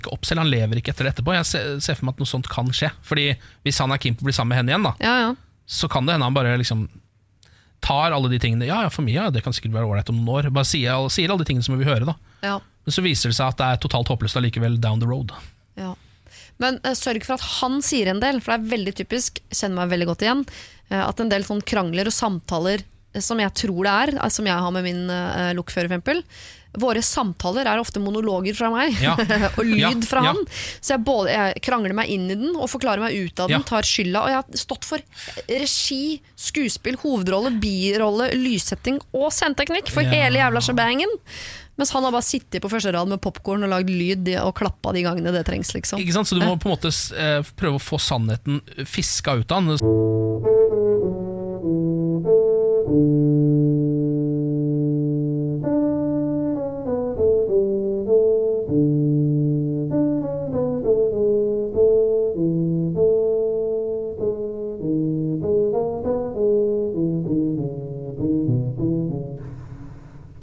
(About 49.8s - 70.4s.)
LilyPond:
\new Staff \with { instrumentName = "tuba" } { \time 4/4 \tempo 4 = 98 a,4 a8 gis8 fis4 e4 | a4 d2.~ | d4. d'4. cis'8 b8 | a8 g4 a4 d4.~ |
d8 d'8 cis'8 b8 a8 gis4 a8~ | a8 e4 a2 gis8~ | gis8 dis4 gis8 ais8 b8 gis4 | e8 dis8 cis4 dis8 b,8 e8 cis8 | }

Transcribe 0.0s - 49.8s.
ikke opp selv. Han lever ikke etter det etterpå. Jeg ser, for meg at noe sånt kan skje. Fordi hvis han er keen på å bli sammen med henne igjen, da, Ja, ja. så kan det hende han bare liksom tar alle de tingene Ja, ja, for mye, ja, det kan sikkert være ålreit om noen år. Bare sier, sier alle de tingene som vi vil høre, da. ja. Men så viser det seg at det er totalt håpløst allikevel down the road. Ja. Men uh, sørg for at han sier en del, for det er veldig typisk, kjenner meg veldig godt igjen, uh, at en del sånn krangler og samtaler som jeg tror det er, eh, som jeg har med min uh, lokfører for våre samtaler er ofte monologer fra meg, Ja. og lyd Ja, fra ja. han. Så jeg, både, jeg krangler meg inn i den og forklarer meg ut av den, tar skylda. Og jeg har stått for regi, skuespill, hovedrolle, birolle, lyssetting og sceneteknikk for hele jævla shebangen. Mens han har bare sittet på første rad med popkorn og lagd lyd og klappa de gangene det trengs. liksom. Ikke sant? Så du må på en måte eh, prøve å få sannheten fiska ut av han.